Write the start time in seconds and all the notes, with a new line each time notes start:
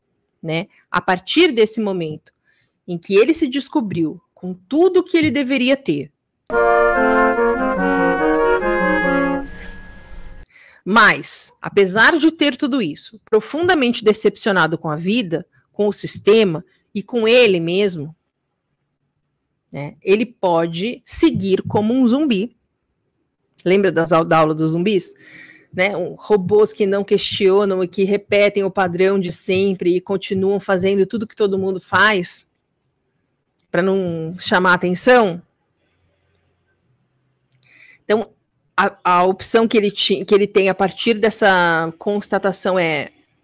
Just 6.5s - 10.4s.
6.50 A#3 F4 D5
6.93 A3 C4 C5
7.34 A#3 C#5
7.53 G#3 C4 C5
7.75 F#3 C#4 F#4 A#4
7.96 F3
8.17 D#3 D#4 C#5
8.38 F#4 A#4
8.59 G#3 F4 G#4 C5
8.79 F#3 D#4
9.00 F3 C#4 C#5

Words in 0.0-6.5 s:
né? A partir desse momento em que ele se descobriu com tudo que ele deveria ter,